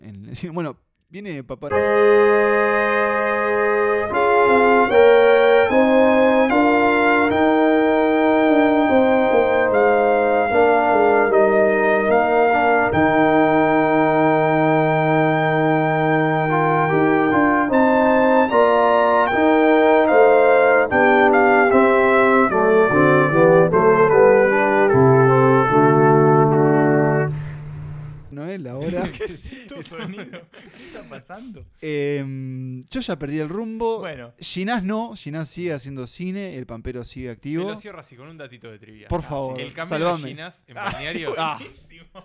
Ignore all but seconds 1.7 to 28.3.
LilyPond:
<<
  \new Staff \with { instrumentName = "trumpet" } { \time 4/4 \tempo 4 = 75 dis''2. f''4 | g''4 gis''4 f''4 g''4~ | g''2 f''2 | dis''4 f''4 g''2~ |
g''1 | a''4 ais''4 g''4 f''4 | g''8 f''8 e''4 d''4. c''8 | b'4 a'2 fis'4 | }
  \new Staff \with { instrumentName = "horn" } { \time 4/4 c''2. gis'4 | cis''4 c''4 ais'2~ | ais'4 c''2 ais'4~ | ais'1~ |
ais'1 | c''4 d''4 ais'4 c''4 | g'2 a'8 fis'8 g'8 a'8~ | a'8 g'4. fis'4 d'4 | }
  \new Staff \with { instrumentName = "trombone" } { \time 4/4 gis'2. f'4 | ais'4 dis'4 f'4 dis'4~ | dis'2. d'4 | dis'4. d'8 dis'2~ |
dis'2~ dis'8 f'8 g'8 f'8 | dis'4 f'4 dis'2 | d'4 c'4 a8 c'8 b8 a8 | b8 d'8 e'8 c'8 a2 | }
  \new Staff \with { instrumentName = "tuba" } { \time 4/4 gis2. cis'8 c'8 | ais4 c'4 d'4 dis'4~ | dis'8 d'8 c'8 ais8 gis4 ais8 gis8 | g4 ais4 dis2~ |
dis2. dis'8 d'8 | c'4 ais4 dis'4 a4 | b4 c'4 fis8 d8 e8 fis8 | g4 c4 d2 | }
>>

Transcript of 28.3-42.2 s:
Noel ahora. ¿Qué es esto, sonido? ¿Qué está pasando? Em, yo ya perdí el rumbo. Bueno. Ginás no, Ginás sigue haciendo cine, el Pampero sigue Te activo. lo cierro así con un datito de trivia. Por favor, El cambio salvame. de Ginás en balneario, Ah.